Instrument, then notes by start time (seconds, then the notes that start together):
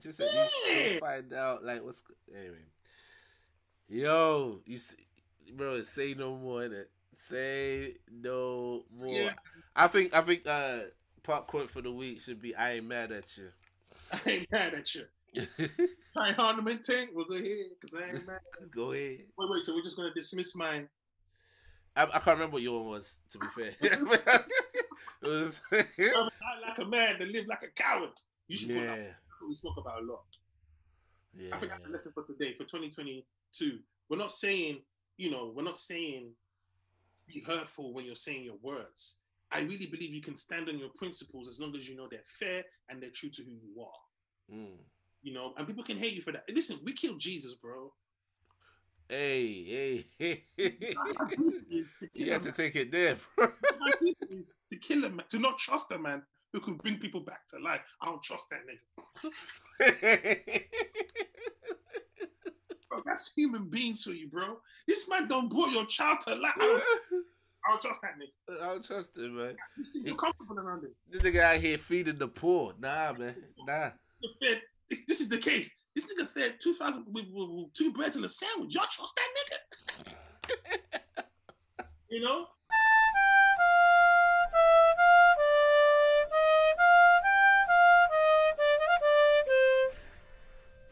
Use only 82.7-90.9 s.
clarinet
82.70 A5
83.13 G5
83.57 F5
84.52 E5
84.95 F5
85.36 D5
86.30 D#5
86.76 F5
87.21 G5
87.66 F5
88.08 D#5
88.57 D5
88.78 D#5
88.87 F5
89.00 D5
89.46 C5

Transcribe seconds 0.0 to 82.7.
just at Yeah. find out, like what's anyway. Yo, you see, bro, say no more. Innit? Say no more. Yeah. I think I think uh part quote for the week should be I ain't mad at you. I ain't mad at you. Try hard to maintain. We'll go ahead because I ain't mad. Go ahead. Wait, wait. So we're just gonna dismiss mine. I, I can't remember what your one was, to be fair. it was I like a man to live like a coward. You should put that. yeah, we spoke about a lot. I think that's the lesson for today, for 2022. We're not saying, you know, we're not saying be hurtful when you're saying your words. I really believe you can stand on your principles as long as you know they're fair and they're true to who you are. Mm. You know, and people can hate you for that. Listen, we killed Jesus, bro. Hey, hey, hey. How deep to kill you had to take it there, bro. How deep it is to kill a man, to not trust a man who could bring people back to life. I don't trust that nigga. Bro, that's human beings for you, bro. This man don't brought your child to life. I don't, trust that nigga. I don't trust him, man. You comfortable around him. This nigga out here feeding the poor. Nah, man. Nah. The fed, this is the case. This nigga fed 2,000 with, with, with two breads and a sandwich. Y'all trust that nigga? you know?